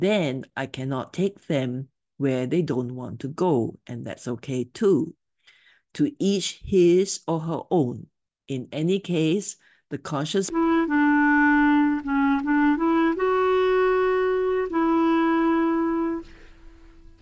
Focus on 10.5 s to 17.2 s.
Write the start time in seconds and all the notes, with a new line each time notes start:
10.50 E4
10.87 D4
12.03 C#4
12.43 D4
12.76 E4
13.15 F#4
14.69 E4